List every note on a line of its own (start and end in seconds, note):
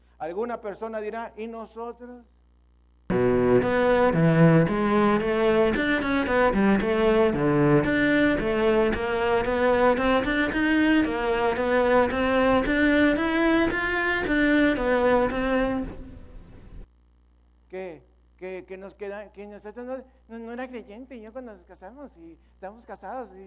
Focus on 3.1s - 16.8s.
3.10 3.62 B2
3.62 4.13 B3
4.13 4.66 E3
4.68 5.20 G#3
5.20 5.73 A3
5.75 6.02 D4
6.02 6.26 C#4
6.26 6.53 B3
6.53 6.79 G3
6.80 7.33 A3
7.33 7.84 D3
7.84 8.37 D4
8.40 8.93 A3
8.94 9.45 A#3
9.45 9.97 B3
9.97 10.23 C4
10.24 10.50 D4
10.52 11.04 D#4
11.04 11.56 A#3
11.56 12.09 B3
12.10 12.64 C4
12.65 13.16 D4
13.16 13.69 E4
13.70 14.24 F4
14.27 14.76 D4
14.76 15.29 B3
15.30 15.83 C4